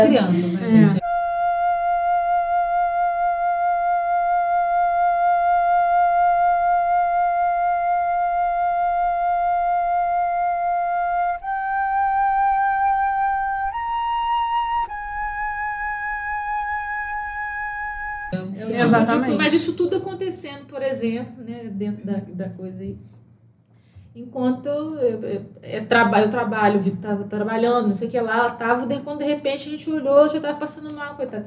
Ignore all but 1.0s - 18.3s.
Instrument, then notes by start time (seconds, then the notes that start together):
flute
1.00 F5
11.41 G5
13.71 A#5
14.88 G#5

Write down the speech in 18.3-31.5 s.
Eu- Eu, É, Exatamente. tipo, mas isso tudo acontecendo, por exemplo, né, dentro da, da coisa aí. Enquanto eu, eu, eu, traba- eu trabalho, o Vitor estava trabalhando, não sei o que lá, ela tava, de, quando de repente a gente olhou, já tava passando mal, coitado,